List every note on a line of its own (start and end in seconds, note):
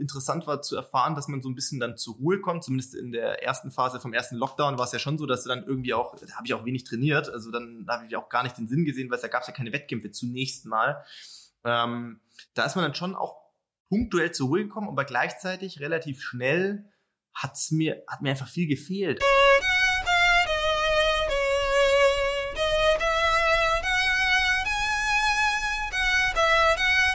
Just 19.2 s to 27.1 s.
19.20 19.60 C#5
19.60 20.02 F#5
20.06 20.45 F5
20.45 21.29 D#5
21.29 22.55 C#5
22.55 22.97 D#5
22.99 23.82 E5
23.82 24.65 F#5
24.65 25.90 G#5
25.91 26.33 F#5
26.35 26.76 E5
26.76 27.15 F#5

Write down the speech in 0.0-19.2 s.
interessant war zu erfahren, dass man so ein bisschen dann zur Ruhe kommt. Zumindest in der ersten Phase vom ersten Lockdown war es ja schon so, dass dann irgendwie auch, da habe ich auch wenig trainiert, also dann habe ich auch gar nicht den Sinn gesehen, weil da gab es ja keine Wettkämpfe zunächst mal. Ähm, da ist man dann schon auch punktuell zur Ruhe gekommen, aber gleichzeitig relativ schnell hat's mir, hat mir einfach viel gefehlt.